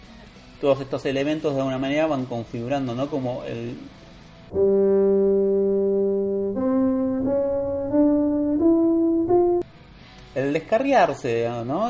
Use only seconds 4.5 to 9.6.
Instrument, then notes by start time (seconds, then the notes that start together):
tuba
4.53 G3
6.55 C4
7.24 C#4
7.90 D4
8.59 E4
9.28 F4